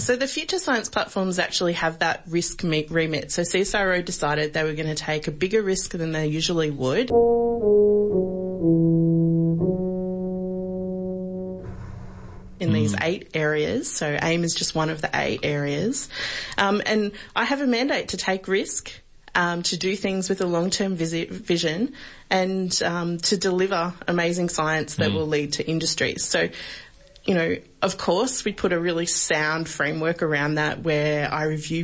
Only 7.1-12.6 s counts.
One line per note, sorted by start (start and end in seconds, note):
7.10 7.60 A#3
7.60 8.10 G#3
8.11 8.60 F#3
8.60 9.60 E3
9.60 11.60 F#3